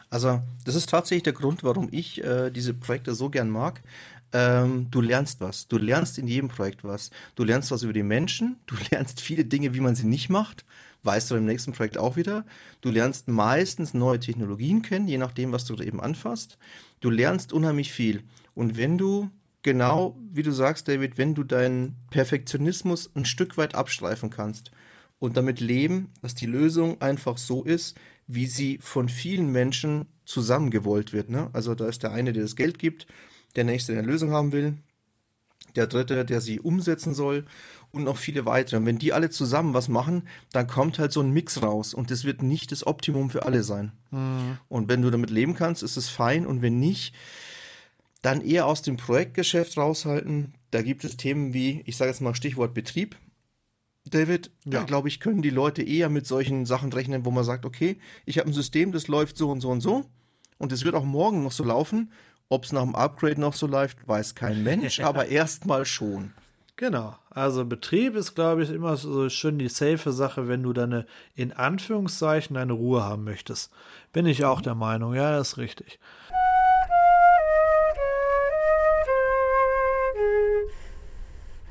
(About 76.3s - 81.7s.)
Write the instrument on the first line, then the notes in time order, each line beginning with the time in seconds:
flute
76.30 F#5
76.88 F5
77.37 D#5
77.96 C#5
78.50 D#5
79.06 C5
80.13 G#4